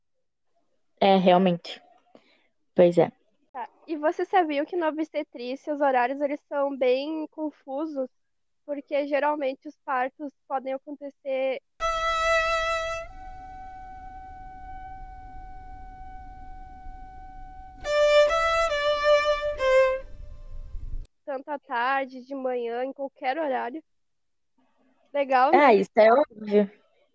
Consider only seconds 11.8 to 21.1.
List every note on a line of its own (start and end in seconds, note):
11.80 13.06 E5
13.06 17.84 F#5
17.84 18.28 D5
18.29 18.69 E5
18.69 19.56 D5
19.58 20.01 C5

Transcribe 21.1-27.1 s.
tanto à tarde, de manhã, em qualquer horário. Legal, Ah, né? isso é óbvio.